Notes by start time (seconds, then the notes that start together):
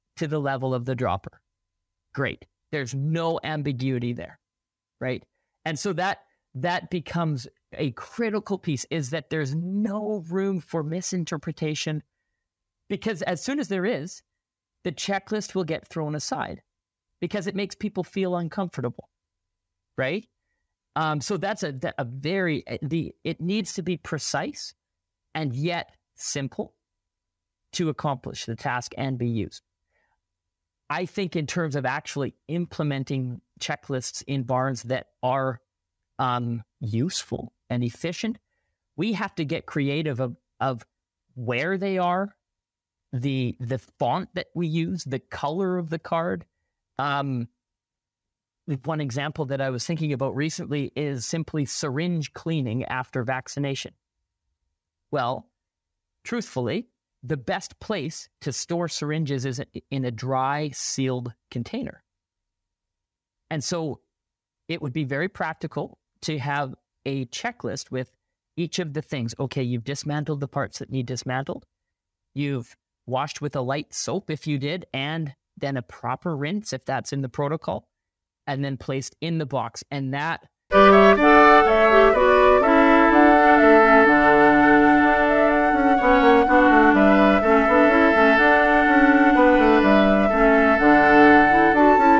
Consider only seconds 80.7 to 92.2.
80.71 G3 G4 B4 D5
80.91 C#5 E5
81.16 D4 A4 D5 F#5
81.64 A3 C#5 E5
81.91 G4
82.12 B3 F#4 B4 D5
82.60 C#4 E4 A4 E5
83.11 D4 F#5
83.36 D4
83.57 A3 E5
83.82 C#4
84.04 D3 D4 F#5
85.02 D4
85.28 E5
85.49 F#5
85.73 C#4
85.97 B3 C#4 C#5
86.20 A#3
86.46 B3 D4 F#4
86.69 A3
86.93 G3 B4 E5
87.41 A3 C#4 A4
87.67 B3 D4
87.87 C#4 E4
88.13 A3 C#4
88.36 D4 F#5
88.87 C#4
89.34 B3 B4
89.58 A3
89.82 G3 E5
90.29 A3 C#4 A4
90.78 D3 D4 F#5
91.49 E4
91.72 D4 F#4 A5
91.97 C#4 E4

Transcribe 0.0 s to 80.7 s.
to the level of the dropper. Great. There's no ambiguity there, right? And so that that becomes a critical piece is that there's no room for misinterpretation because as soon as there is, the checklist will get thrown aside because it makes people feel uncomfortable, right? Um, so that's a, a very the it needs to be precise and yet simple to accomplish the task and be used. I think in terms of actually implementing checklists in barns that are um, useful and efficient, we have to get creative of, of where they are, the the font that we use, the color of the card. Um, one example that I was thinking about recently is simply syringe cleaning after vaccination. Well, truthfully, the best place to store syringes is in a dry, sealed container. And so it would be very practical to have a checklist with each of the things. Okay, you've dismantled the parts that need dismantled. You've washed with a light soap if you did, and then a proper rinse if that's in the protocol, and then placed in the box. And that